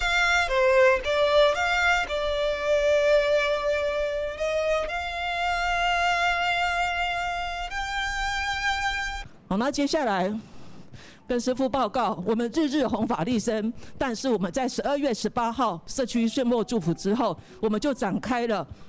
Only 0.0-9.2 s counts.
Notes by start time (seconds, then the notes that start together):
0.00 F5
0.48 C5
1.04 D5
1.55 F5
2.08 D5
4.37 D#5
4.88 F5
7.70 G5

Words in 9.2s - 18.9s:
好，那接下来跟师傅报告，我们日日弘法利生，但是我们在十二月十八号社区岁末祝福之后，我们就展开了。